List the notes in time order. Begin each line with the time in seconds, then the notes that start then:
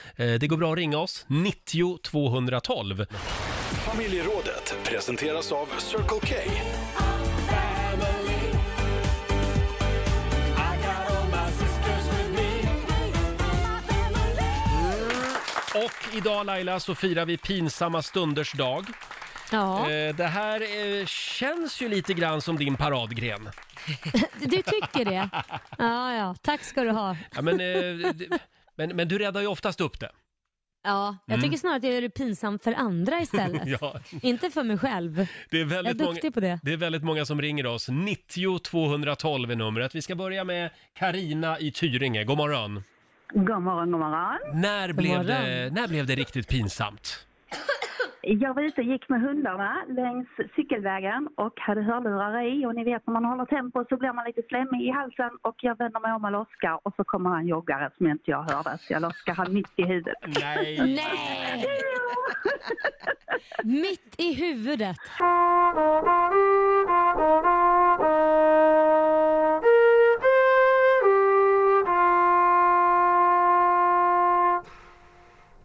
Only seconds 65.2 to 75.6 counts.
65.20 F4
65.74 D#4
66.05 F4
66.31 G4
66.87 F4
67.18 D#4
67.43 F4
68.01 D#4
69.62 A#4
70.22 C5
71.01 G4
71.85 F4